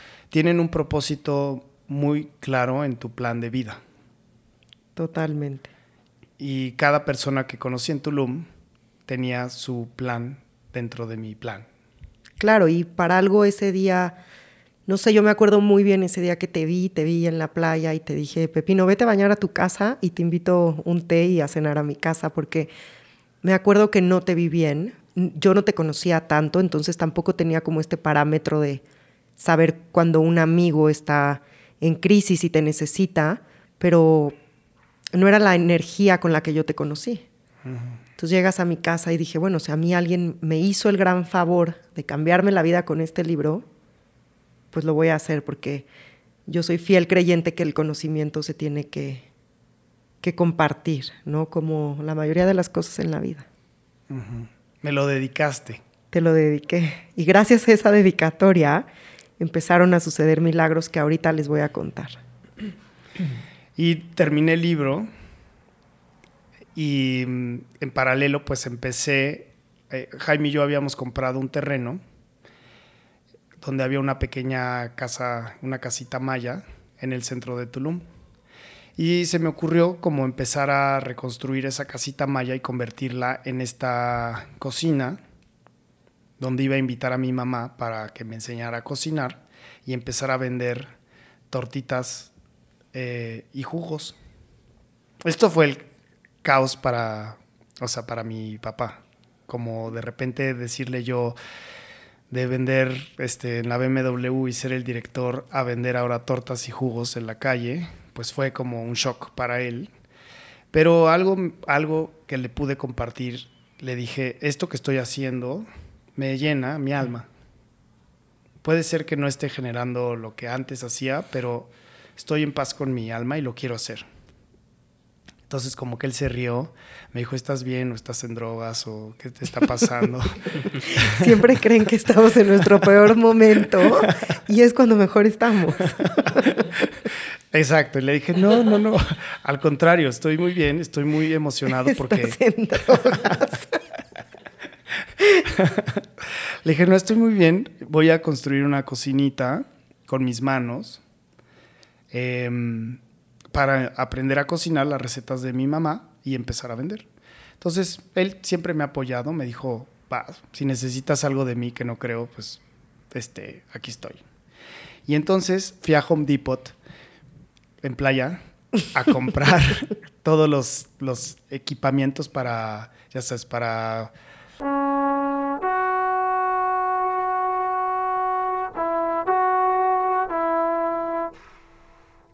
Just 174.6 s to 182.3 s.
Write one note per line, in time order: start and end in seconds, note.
174.60 175.61 C#4
175.61 178.72 F#4
178.76 179.26 E4
179.26 180.29 F#4
180.29 181.33 E4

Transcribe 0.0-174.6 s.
tienen un propósito muy claro en tu plan de vida. Totalmente. Y cada persona que conocí en Tulum tenía su plan dentro de mi plan. Claro, y para algo ese día, no sé, yo me acuerdo muy bien ese día que te vi, te vi en la playa y te dije, Pepino, vete a bañar a tu casa y te invito un té y a cenar a mi casa, porque me acuerdo que no te vi bien, yo no te conocía tanto, entonces tampoco tenía como este parámetro de saber cuando un amigo está en crisis y te necesita, pero no era la energía con la que yo te conocí. Entonces llegas a mi casa y dije, bueno, si a mí alguien me hizo el gran favor de cambiarme la vida con este libro, pues lo voy a hacer porque yo soy fiel creyente que el conocimiento se tiene que, que compartir, ¿no? Como la mayoría de las cosas en la vida. Me lo dedicaste. Te lo dediqué. Y gracias a esa dedicatoria empezaron a suceder milagros que ahorita les voy a contar. Y terminé el libro y mm, en paralelo pues empecé, eh, Jaime y yo habíamos comprado un terreno donde había una pequeña casa, una casita maya en el centro de Tulum. Y se me ocurrió como empezar a reconstruir esa casita maya y convertirla en esta cocina donde iba a invitar a mi mamá para que me enseñara a cocinar y empezar a vender tortitas eh, y jugos. Esto fue el caos para, o sea, para mi papá. Como de repente decirle yo de vender este, en la BMW y ser el director a vender ahora tortas y jugos en la calle, pues fue como un shock para él. Pero algo, algo que le pude compartir, le dije, esto que estoy haciendo me llena mi alma. Puede ser que no esté generando lo que antes hacía, pero estoy en paz con mi alma y lo quiero hacer. Entonces como que él se rió, me dijo, ¿estás bien o estás en drogas o qué te está pasando? Siempre creen que estamos en nuestro peor momento y es cuando mejor estamos. Exacto, y le dije, no, no, no, al contrario, estoy muy bien, estoy muy emocionado porque... Estás en drogas. Le dije, no estoy muy bien, voy a construir una cocinita con mis manos em, para aprender a cocinar las recetas de mi mamá y empezar a vender. Entonces, él siempre me ha apoyado, me dijo, va, si necesitas algo de mí que no creo, pues este, aquí estoy. Y entonces fui a Home Depot en playa a comprar todos los, los equipamientos para, ya sabes, para